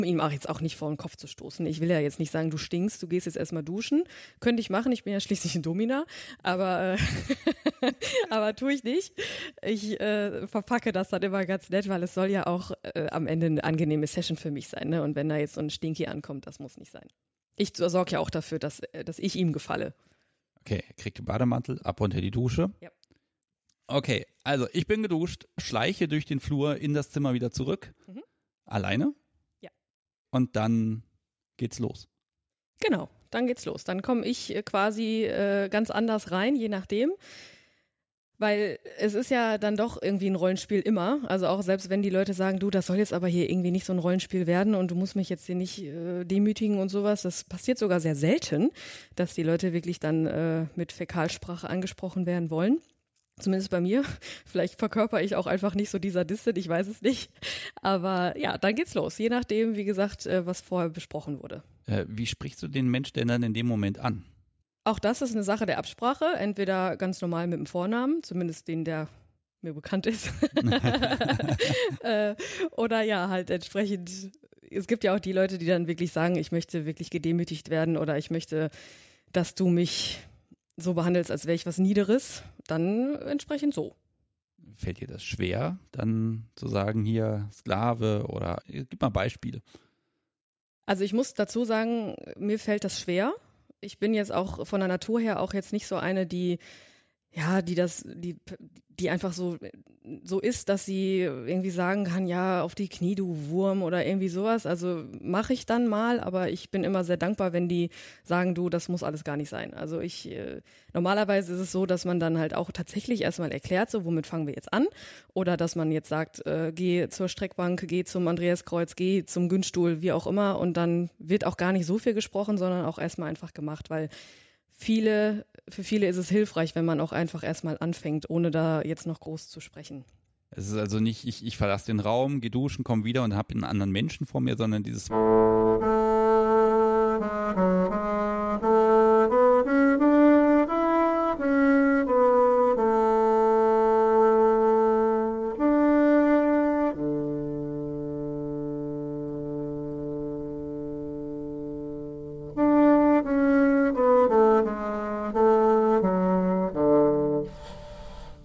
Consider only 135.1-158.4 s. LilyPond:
\new Staff \with { instrumentName = "bassoon" } { \time 4/4 \tempo 4 = 86 a,4 a2 gis8 fis8 | gis4 a4 b8 cis'8 d'4 | e'4 cis'4 b4 a4~ | a2. d'4~ |
d'4 d2.~ | d1~ | d4 d'4 cis'4 b8 a8 | gis4 a4 fis4 d4 | }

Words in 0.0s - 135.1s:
ihm auch jetzt auch nicht vor den Kopf zu stoßen. Ich will ja jetzt nicht sagen, du stinkst, du gehst jetzt erstmal duschen. Könnte ich machen, ich bin ja schließlich ein Domina, aber, äh, aber tue ich nicht. Ich äh, verpacke das dann immer ganz nett, weil es soll ja auch äh, am Ende eine angenehme Session für mich sein, ne? Und wenn da jetzt so ein Stinky ankommt, das muss nicht sein. Ich sorge ja auch dafür, dass, äh, dass ich ihm gefalle. Okay, er kriegt den Bademantel, ab unter die Dusche. Ja. Okay, also ich bin geduscht, schleiche durch den Flur in das Zimmer wieder zurück. Mhm. Alleine? Ja. Und dann geht's los. Genau, dann geht's los. Dann komme ich äh, quasi äh, ganz anders rein, je nachdem. Weil es ist ja dann doch irgendwie ein Rollenspiel immer. Also auch selbst wenn die Leute sagen, du, das soll jetzt aber hier irgendwie nicht so ein Rollenspiel werden und du musst mich jetzt hier nicht äh, demütigen und sowas. Das passiert sogar sehr selten, dass die Leute wirklich dann äh, mit Fäkalsprache angesprochen werden wollen. Zumindest bei mir. Vielleicht verkörper ich auch einfach nicht so dieser Distant, ich weiß es nicht. Aber ja, dann geht's los. Je nachdem, wie gesagt, äh, was vorher besprochen wurde. Äh, wie sprichst du den Mensch denn dann in dem Moment an? Auch das ist eine Sache der Absprache, entweder ganz normal mit dem Vornamen, zumindest den, der mir bekannt ist. äh, oder ja, halt entsprechend, es gibt ja auch die Leute, die dann wirklich sagen, ich möchte wirklich gedemütigt werden oder ich möchte, dass du mich so behandelst, als wäre ich was Niederes, dann entsprechend so. Fällt dir das schwer, dann zu sagen, hier Sklave oder gib mal Beispiele. Also ich muss dazu sagen, mir fällt das schwer ich bin jetzt auch von der Natur her auch jetzt nicht so eine, die ja, die das, die, die einfach so, so ist, dass sie irgendwie sagen kann, ja, auf die Knie, du Wurm oder irgendwie sowas. Also mache ich dann mal, aber ich bin immer sehr dankbar, wenn die sagen, du, das muss alles gar nicht sein. Also ich, äh, normalerweise ist es so, dass man dann halt auch tatsächlich erstmal erklärt, so, womit fangen wir jetzt an? Oder dass man jetzt sagt, äh, geh zur Streckbank, geh zum Andreaskreuz, geh zum Günststuhl, wie auch immer. Und dann wird auch gar nicht so viel gesprochen, sondern auch erstmal einfach gemacht, weil viele, für viele ist es hilfreich, wenn man auch einfach erstmal anfängt, ohne da jetzt noch groß zu sprechen. Es ist also nicht, ich, ich verlasse den Raum, gehe duschen, komme wieder und habe einen anderen Menschen vor mir, sondern dieses